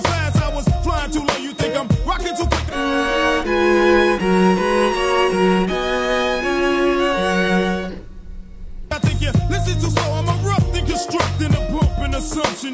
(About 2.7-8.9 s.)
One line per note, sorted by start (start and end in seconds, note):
2.70 3.44 A#3
2.70 3.09 C#4
2.70 3.44 C#5
2.70 3.45 F#5
3.10 3.44 D#4
3.44 4.18 G#3
3.44 4.18 F4
3.44 4.19 B4
3.44 4.19 G#5
4.19 4.57 F#3
4.19 6.40 F#4
4.19 4.56 A#4
4.19 5.67 A#5
4.56 4.92 G#3
4.56 4.93 B4
4.92 5.29 A#3
4.92 5.30 C#5
5.30 5.68 F#3
5.30 5.67 A#4
5.67 6.44 B3
5.67 6.41 D#5
5.67 6.97 G#5
6.40 7.16 C#4
6.40 7.12 F4
6.40 7.91 C#5
6.99 7.91 F#5
7.12 7.90 F#3
7.12 7.87 A#4